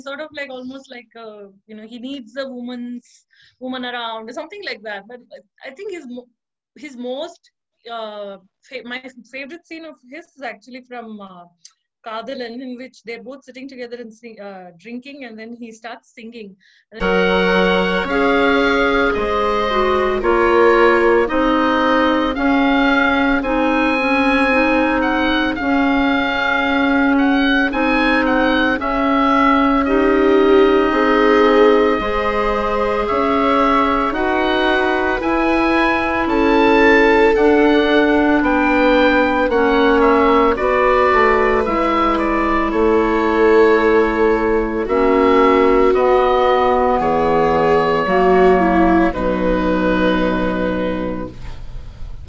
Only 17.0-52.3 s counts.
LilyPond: <<
  \new Staff \with { instrumentName = "oboe" } { \time 4/4 \tempo 4 = 56 fis''4 f''4 dis''4 cis''4 | dis''4 f''4 gis''4. fis''8 | f''4. fis''8 gis''8 fis''8 e''4 | dis''2. e''4 |
fis''4 gis''4 a''4 fis''4 | g''4 fis''8 e''8 d''4 e''8 d''8 | cis''2 e''4 dis''4 | cis''2 b'2 | }
  \new Staff \with { instrumentName = "viola" } { \time 4/4 cis''2 c''4 ais'4 | gis'1~ | gis'1 | g'4 gis'4 c''4 cis''4 |
b'2 a'2 | b'4 cis''4 b'2 | a'2 fis'2 | gis'4 fis'8 e'8 dis'2 | }
  \new Staff \with { instrumentName = "clarinet" } { \time 4/4 ais'4 gis'4. fis'8 f'4 | dis'4 cis'4 dis'8 cis'8 dis'4 | cis'2 dis'4 cis'4 | dis'2 gis'2 |
fis'4 e'2 d'4~ | d'4 cis'4 fis'4 e'4~ | e'2 cis'4 b4~ | b4 ais4 fis2 | }
  \new Staff \with { instrumentName = "bassoon" } { \time 4/4 fis4 cis'4 gis4 ais4 | c'4 cis'4 c'2 | cis'2 c'4 cis'4~ | cis'4 c'4 gis4 cis'4 |
dis'4 e'4 cis'4 d'4 | b4 ais4 b8 a8 gis4 | a2 ais4 b4 | e4 fis4 b,2 | }
>>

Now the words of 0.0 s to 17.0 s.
sort of like almost like uh, you know he needs a woman's woman around or something like that but I think his his most uh fa- my favorite scene of his is actually from uh, Kadalan, in which they're both sitting together and sing, uh, drinking, and then he starts singing. And